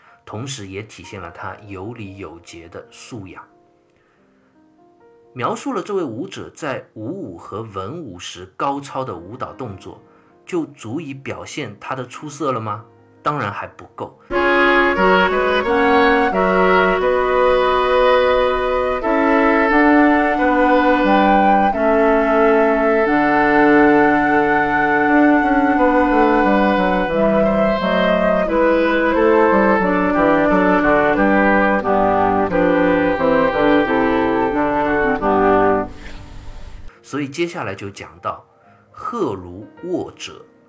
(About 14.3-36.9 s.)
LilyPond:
<<
  \new Staff \with { instrumentName = "flute" } { \time 4/4 \tempo 4 = 89 cis''2 fis''4 e''4 | dis''2. e''4 | fis''2 g''4 e''4~ | e''4 fis''2.~ |
fis''2. e''4 | dis''4 b'4 c''4 d''4~ | d''4 b'4 g'4 b'4 | c''8 b'8 a'2 g'4 | }
  \new Staff \with { instrumentName = "oboe" } { \time 4/4 gis'4 ais'8 b'8 cis''4 ais'4 | b'2. a'4~ | a'4 b'2 a'4~ | a'1~ |
a'4 b'2~ b'8 c''8~ | c''4 b'4 a'4. g'8 | a'8 fis'8 g'4 d'4 g'4~ | g'2~ g'8 fis'8 d'4 | }
  \new Staff \with { instrumentName = "clarinet" } { \time 4/4 f'4 fis'4 cis'4 fis'4~ | fis'2. e'4 | d'2. cis'4~ | cis'4 d'2.~ |
d'2. g4 | a4 e'2 d'4~ | d'2 b4 d'4 | c'8 d'8 e'4 d'8. c'16 b4 | }
  \new Staff \with { instrumentName = "bassoon" } { \time 4/4 cis'4 fis8 gis8 ais4 fis4 | b2. cis'4 | d'4 b4 g4 a4~ | a4 d2. |
d'8 cis'8 b8 a8 g8 fis8 e4 | fis4 gis4 a8 g8 fis8 e8 | fis8 d8 g4 g,4 f4 | e8 d8 c4 d4 g,4 | }
>>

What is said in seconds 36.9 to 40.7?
所以接下来就讲到“鹤如卧者